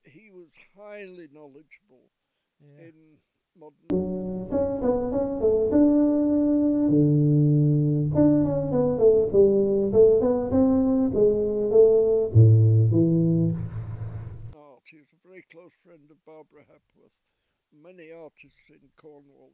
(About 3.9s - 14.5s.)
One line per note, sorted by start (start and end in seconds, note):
3.90 4.50 F#3
4.51 4.81 C#4
4.82 5.11 B3
5.11 5.40 C#4
5.40 5.70 A3
5.71 6.88 D4
6.88 8.08 D3
8.14 8.44 D4
8.44 8.71 C#4
8.71 8.98 B3
8.98 9.28 A3
9.32 9.92 G3
9.92 10.20 A3
10.20 10.50 B3
10.51 11.11 C4
11.14 11.70 G#3
11.70 12.30 A3
12.33 12.91 A2
12.91 13.51 E3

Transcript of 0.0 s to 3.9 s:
he was highly knowledgeable Yeah. in modern